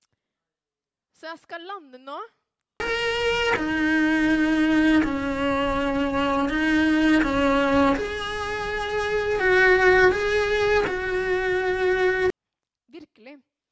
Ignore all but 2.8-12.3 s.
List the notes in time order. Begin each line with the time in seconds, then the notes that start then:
2.80 A#4
3.56 D#4
5.03 C#4
6.49 D#4
7.22 C#4
7.96 G#4
9.39 F#4
10.11 G#4
10.87 F#4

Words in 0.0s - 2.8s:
Så jeg skal lande nå.